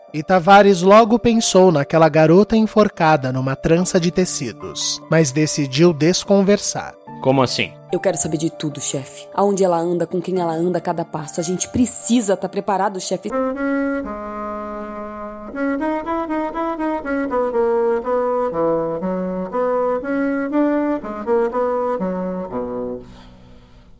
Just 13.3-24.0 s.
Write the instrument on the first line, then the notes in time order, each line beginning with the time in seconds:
bassoon
13.30 C4
13.54 C#4
14.04 G#3
15.53 C#4
15.79 D#4
16.04 E4
16.28 D#4
16.53 E4
16.77 D#4
17.03 C#4
17.29 B3
17.52 A#3
18.03 B3
18.51 E3
19.00 F#3
19.50 B3
20.01 C#4
20.50 D4
21.02 G#3
21.25 A#3
21.51 B3
21.98 F#3
22.49 B2